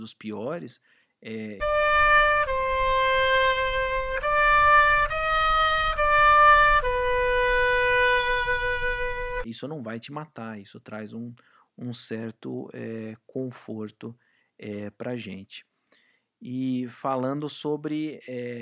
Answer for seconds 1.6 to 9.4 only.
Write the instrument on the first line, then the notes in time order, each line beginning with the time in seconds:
oboe
1.60 D5
2.46 C5
4.21 D5
5.09 D#5
5.96 D5
6.82 B4